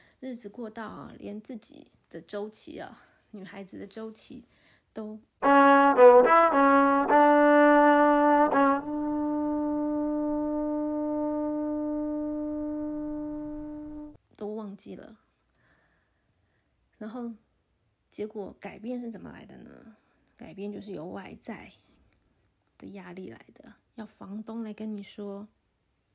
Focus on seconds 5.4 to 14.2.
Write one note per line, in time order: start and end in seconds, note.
5.43 5.96 C#4
5.96 6.24 B3
6.24 6.51 E4
6.51 7.08 C#4
7.09 8.51 D4
8.52 8.80 C#4
8.80 14.16 D4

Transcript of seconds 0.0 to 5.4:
日子过到啊，连自己的周期啊，女孩子的周期都